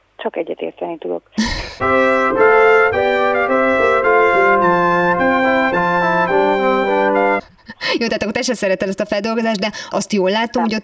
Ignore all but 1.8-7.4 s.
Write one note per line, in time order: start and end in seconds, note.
1.80 2.34 C4
1.80 2.35 G4
1.80 2.94 C5
1.80 2.35 E5
2.35 2.92 A3
2.35 2.92 A4
2.35 2.91 F5
2.91 3.48 B3
2.91 4.04 G4
2.91 3.48 D5
2.91 3.34 G5
3.34 3.48 F5
3.48 3.76 C4
3.48 6.83 C5
3.48 4.03 E5
3.78 4.03 A#3
4.03 4.31 A3
4.03 5.43 F4
4.03 4.59 F5
4.33 4.61 G3
4.60 5.17 F3
4.60 5.16 A5
5.18 5.72 C4
5.18 5.72 G5
5.43 5.71 E4
5.72 6.28 F3
5.72 6.01 F4
5.72 6.27 A5
6.01 6.29 E4
6.27 7.40 G3
6.27 6.58 D4
6.27 7.11 G5
6.58 6.86 C4
6.83 7.40 D4
6.83 7.39 B4
7.14 7.40 F5